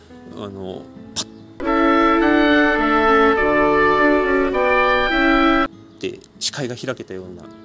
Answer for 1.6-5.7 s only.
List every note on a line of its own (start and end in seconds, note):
1.60 2.18 C#4
1.60 2.49 E4
1.60 4.52 A4
1.60 2.20 E5
2.20 2.77 D4
2.20 2.78 F#5
2.49 3.06 D4
2.77 3.35 A3
2.77 3.35 E5
3.06 3.35 C#4
3.35 3.97 D3
3.35 5.08 F#4
3.35 4.51 D5
3.97 4.22 D4
4.22 4.51 C#4
4.51 5.09 B3
4.51 5.10 D5
4.51 5.66 G5
5.08 5.66 C#4
5.08 5.66 E4
5.08 5.66 E5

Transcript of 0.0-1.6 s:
あのパッ